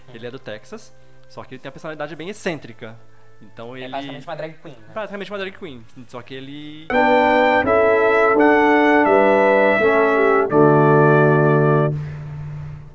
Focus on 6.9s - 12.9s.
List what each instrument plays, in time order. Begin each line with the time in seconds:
6.90 tuba B3, trombone D4, horn B4, trumpet G5
7.63 tuba C#4, trombone E4, horn A4, trumpet E5
8.34 tuba D4, trombone D4, trumpet F#5
9.04 tuba G3, horn B4, trumpet E5
9.78 tuba A3, trombone C#4, horn A4
10.15 horn G4
10.49 tuba D3, trombone A3, horn F#4, trumpet D5